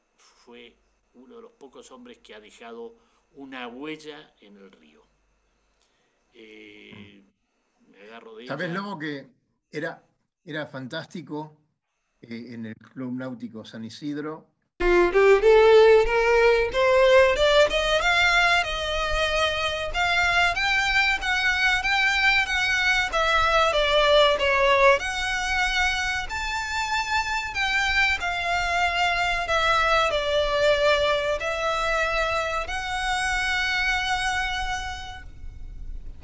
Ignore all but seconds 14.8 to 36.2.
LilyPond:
\new Staff \with { instrumentName = "violin" } { \time 4/4 \tempo 4 = 94 f'8 g'8 a'4 ais'4 c''4 | d''8 dis''8 f''4 dis''2 | f''4 g''4 fis''4 g''4 | fis''4 e''4 d''4 cis''4 |
fis''2 a''2 | g''4 f''2 e''4 | d''2 e''2 | fis''1 | }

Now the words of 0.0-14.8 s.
fue uno de los pocos hombres que ha dejado una huella en el río. Eh, me agarro de ¿Sabes, Lobo, que era, era fantástico eh, en el Club Náutico San Isidro